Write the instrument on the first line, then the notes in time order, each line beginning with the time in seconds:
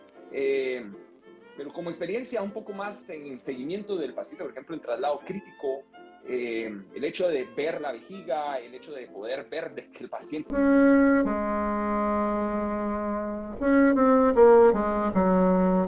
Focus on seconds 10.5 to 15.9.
bassoon
10.50 C#4
11.24 G#3
13.60 C#4
13.95 C4
14.35 A#3
14.73 G#3
15.14 F#3